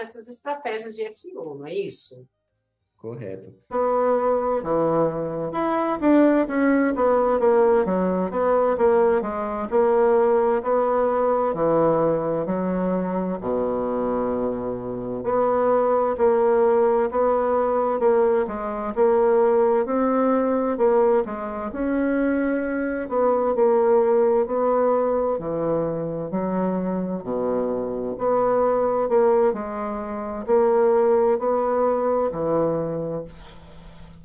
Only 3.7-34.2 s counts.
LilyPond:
\new Staff \with { instrumentName = "bassoon" } { \time 4/4 \tempo 4 = 65 b4 e4 e'8 d'8 cis'8 b8 | ais8 fis8 b8 ais8 gis8 ais4 b8~ | b8 e4 fis4 b,4.~ | b,8 b4 ais4 b4 ais8 |
gis8 ais4 c'4 ais8 gis8 cis'8~ | cis'4 b8 ais4 b4 e8~ | e8 fis4 b,4 b4 ais8 | gis4 ais4 b4 e4 | }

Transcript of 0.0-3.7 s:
essas estratégias de SEO, não é isso? Correto.